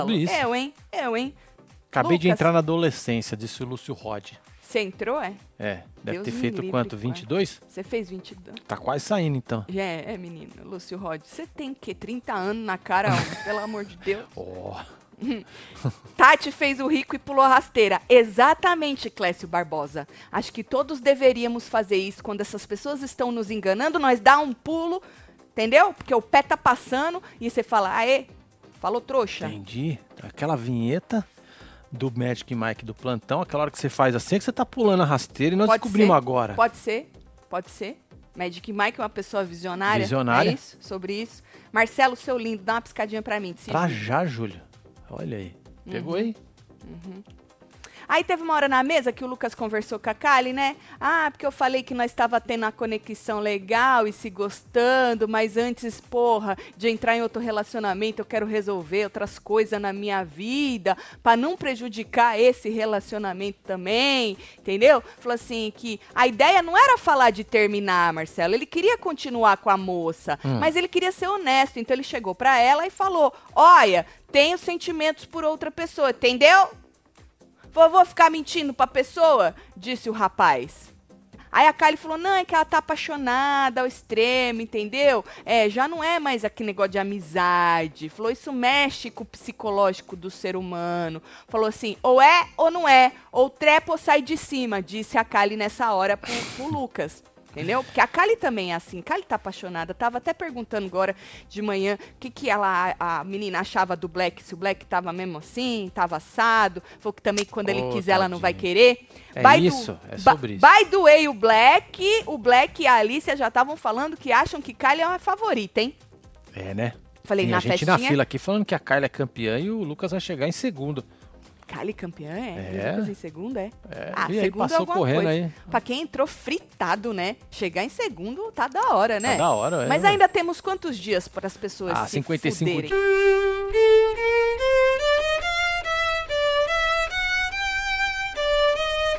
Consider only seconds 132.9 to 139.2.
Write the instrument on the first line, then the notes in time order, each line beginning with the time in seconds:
violin
132.90 G4
133.73 A4
134.15 A#4
134.58 C5
134.99 D5
135.19 D#5
135.41 F5
135.84 E5
136.29 D5
136.67 E5
137.10 F#5
137.51 G5
138.35 D5
138.75 D#5